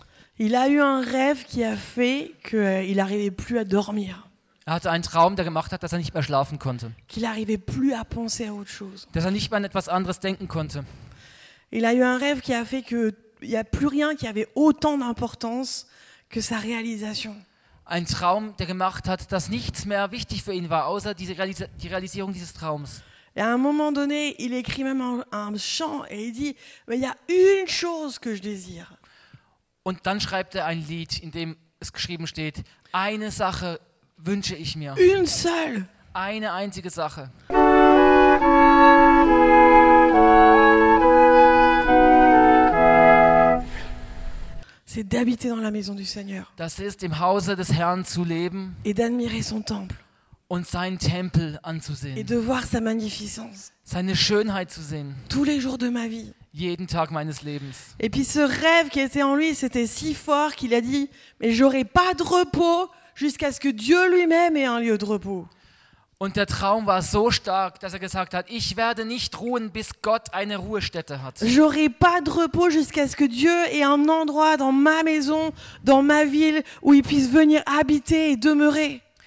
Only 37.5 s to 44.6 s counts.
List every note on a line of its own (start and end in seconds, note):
37.50 38.39 D4
37.50 38.37 F#4
37.50 37.94 A4
37.50 37.95 F#5
37.94 38.38 B4
37.94 38.38 G#5
38.39 39.25 C#4
38.39 41.84 E4
38.39 39.26 C#5
38.39 39.26 A5
39.25 40.11 B3
39.25 40.12 G#4
39.25 40.12 G#5
40.11 40.98 A3
40.11 40.99 C#5
40.11 40.53 F#5
40.53 40.74 G#5
40.79 40.96 A5
40.96 41.85 B3
40.96 42.30 B4
40.96 41.83 G#5
41.84 42.71 B2
41.84 42.70 D#4
41.84 42.72 F#5
42.30 42.71 A4
42.71 43.58 E3
42.71 43.63 B3
42.71 43.58 G#4
42.71 43.59 E5